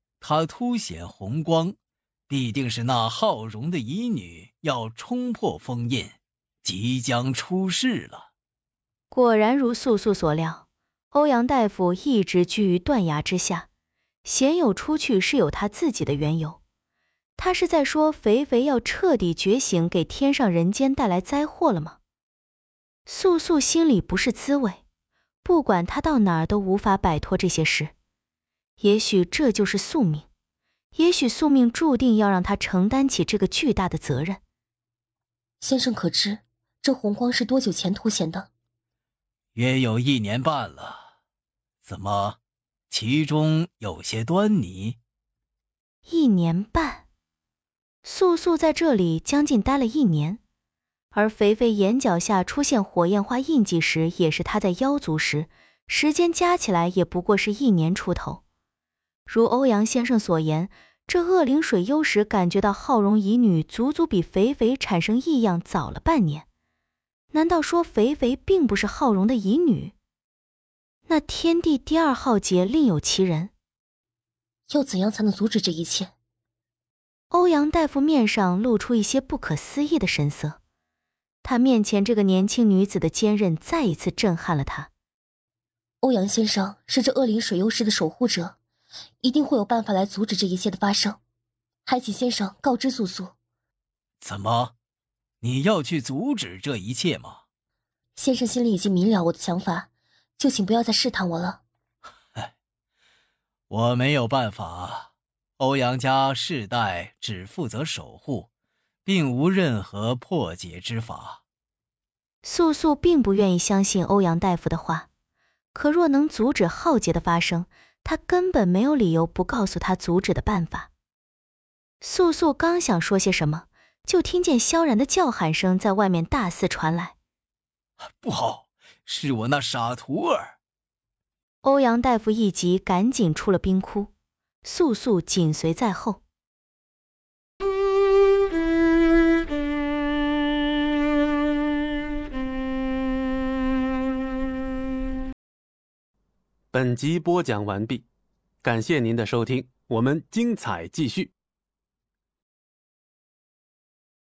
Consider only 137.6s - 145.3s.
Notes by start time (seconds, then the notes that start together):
137.60 G4
138.51 E4
139.49 D4
142.30 C4